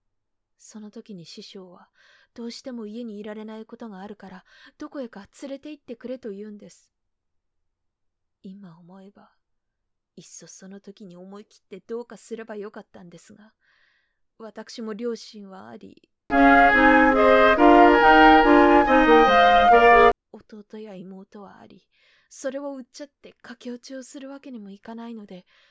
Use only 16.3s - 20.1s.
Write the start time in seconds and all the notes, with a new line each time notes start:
16.30 C#4 G#4 F5
16.69 C4 D#4 G#5
17.11 G#4 C5 D#5
17.56 D4 F4 A#4 F5
17.92 G#5
17.99 D#4 G5
18.42 D4 F4 G#5
18.86 C4 D#4 D#5
19.06 A#3 G5
19.24 G#3 C5 F5
19.70 A#3 A#4 D5
19.91 G#4